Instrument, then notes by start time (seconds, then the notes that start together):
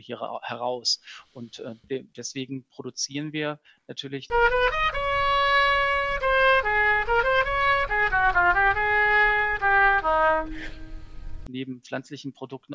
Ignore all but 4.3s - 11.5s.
oboe
4.30 A#4
4.50 B4
4.71 D#5
4.92 C#5
6.21 C5
6.63 G#4
7.07 A#4
7.23 C5
7.44 C#5
7.89 G#4
8.11 F#4
8.33 F4
8.53 G4
8.74 G#4
9.60 G4
10.02 D#4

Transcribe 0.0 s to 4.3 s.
hier heraus. Und äh, deswegen produzieren wir natürlich